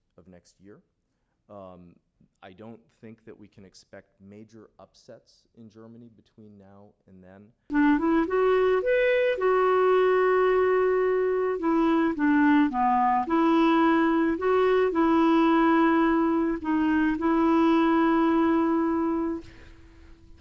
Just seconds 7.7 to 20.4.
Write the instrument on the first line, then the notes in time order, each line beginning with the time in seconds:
clarinet
7.70 D4
7.98 E4
8.27 F#4
8.82 B4
9.37 F#4
11.58 E4
12.15 D4
12.69 B3
13.26 E4
14.38 F#4
14.91 E4
16.61 D#4
17.18 E4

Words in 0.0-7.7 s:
of next year. Um, I don't think that we can expect major upsets in Germany between now and then,